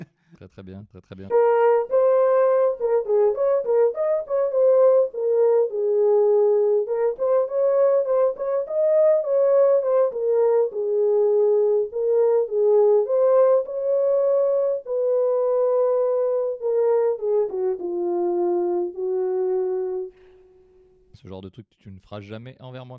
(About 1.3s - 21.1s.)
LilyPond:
\new Staff \with { instrumentName = "horn" } { \time 4/4 \tempo 4 = 102 ais'4 c''4. ais'8 gis'8 cis''8 | ais'8 dis''8 cis''8 c''4 ais'4 gis'8~ | gis'4. ais'8 c''8 cis''4 c''8 | cis''8 dis''4 cis''4 c''8 ais'4 |
gis'2 ais'4 gis'4 | c''4 cis''2 b'4~ | b'2 ais'4 gis'8 fis'8 | f'2 fis'2 | }